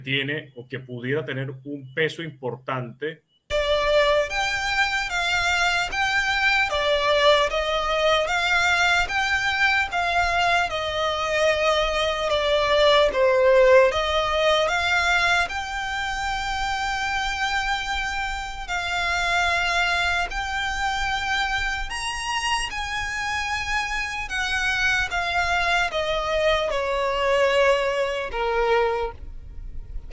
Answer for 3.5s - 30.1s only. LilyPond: \new Staff \with { instrumentName = "violin" } { \time 4/4 \tempo 4 = 75 d''4 g''4 f''4 g''4 | d''4 dis''4 f''4 g''4 | f''4 dis''2 d''4 | c''4 dis''4 f''4 g''4~ |
g''2. f''4~ | f''4 g''2 ais''4 | gis''2 fis''4 f''4 | dis''4 cis''2 ais'4 | }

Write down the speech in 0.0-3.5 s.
tiene o que pudiera tener un peso importante